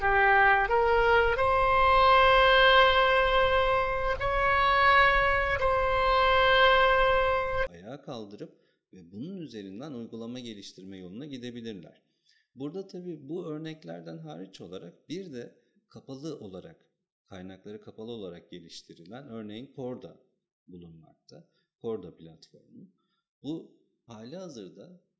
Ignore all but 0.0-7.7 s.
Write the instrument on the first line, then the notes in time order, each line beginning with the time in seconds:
oboe
0.00 G4
0.68 A#4
1.36 C5
4.19 C#5
5.59 C5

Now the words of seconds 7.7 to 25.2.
ayağa kaldırıp ve bunun üzerinden uygulama geliştirme yoluna gidebilirler. Burada tabii bu örneklerden hariç olarak bir de kapalı olarak kaynakları kapalı olarak geliştirilen örneğin Corda bulunmakta. Corda platformu. Bu hali hazırda